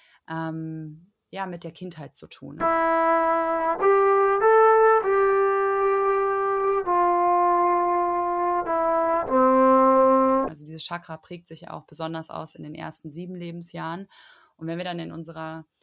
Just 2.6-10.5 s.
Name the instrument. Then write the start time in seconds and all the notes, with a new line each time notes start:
trombone
2.60 E4
3.81 G4
4.40 A4
5.03 G4
6.85 F4
8.65 E4
9.27 C4